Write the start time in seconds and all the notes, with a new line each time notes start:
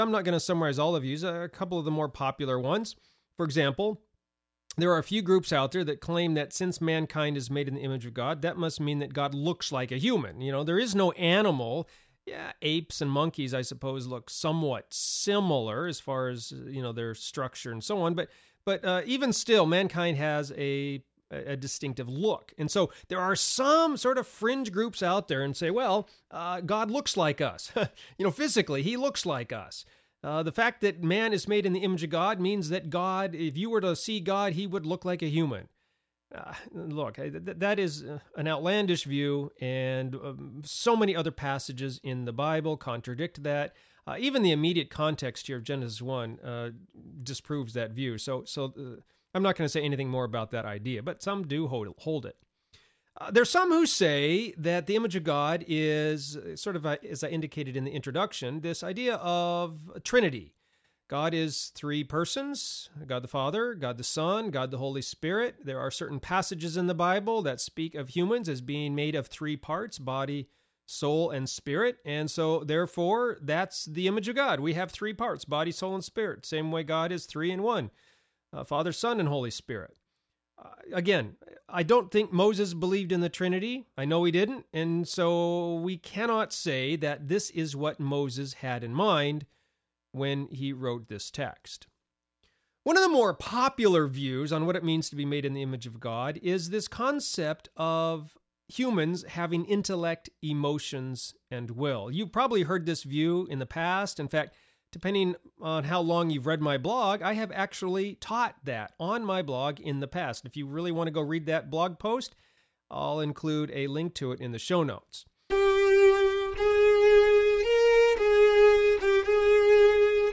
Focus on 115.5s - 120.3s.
115.50 G4
116.57 G#4
117.63 A#4
118.17 G#4
119.00 G4
119.25 G#4